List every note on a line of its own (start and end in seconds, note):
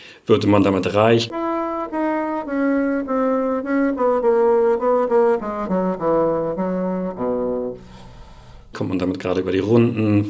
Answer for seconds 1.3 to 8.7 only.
1.30 1.88 E4
1.91 2.45 D#4
2.45 3.04 C#4
3.06 3.63 C4
3.63 3.92 C#4
3.96 4.21 B3
4.21 4.78 A#3
4.78 5.07 B3
5.08 5.38 A#3
5.40 5.68 G#3
5.68 5.97 F#3
5.98 6.56 E3
6.56 7.14 F#3
7.15 7.73 B2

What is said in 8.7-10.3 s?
Kommt man damit gerade über die Runden?